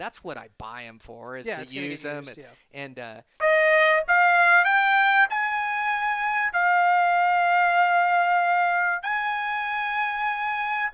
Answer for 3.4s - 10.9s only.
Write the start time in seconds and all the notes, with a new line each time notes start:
3.40 D#5
4.08 F5
4.64 G5
5.29 G#5
6.52 F5
9.02 G#5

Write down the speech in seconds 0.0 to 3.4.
That's what I buy them for, is Yeah, to it's use them, used, and, yeah. and uh,